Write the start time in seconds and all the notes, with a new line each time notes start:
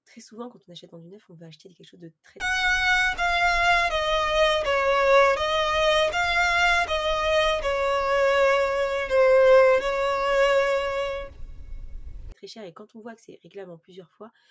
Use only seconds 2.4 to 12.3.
2.40 F#5
3.17 F5
3.89 D#5
4.65 C#5
5.36 D#5
6.12 F5
6.87 D#5
7.62 C#5
9.09 C5
9.80 C#5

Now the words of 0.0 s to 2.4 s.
Très souvent, quand on achète dans du neuf, on veut acheter quelque chose de très